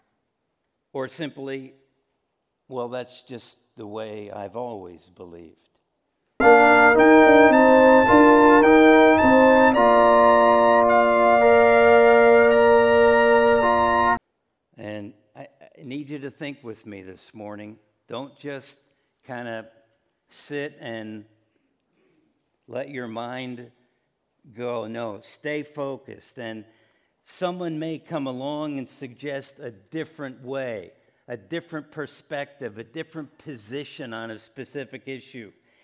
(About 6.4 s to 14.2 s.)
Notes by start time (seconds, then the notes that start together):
6.40 A#3 D4 A#4 F5
6.94 D#4 G5
7.25 D4
7.49 C4 C5 A5
8.06 D4 F4 A#4
8.61 D#4 G5
9.17 C4 C5 A5
9.73 A#3 F4 D5 A#5
10.88 F5
11.40 A#4
12.50 A#5
13.62 F4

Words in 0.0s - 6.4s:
or simply, well, that's just the way I've always believed.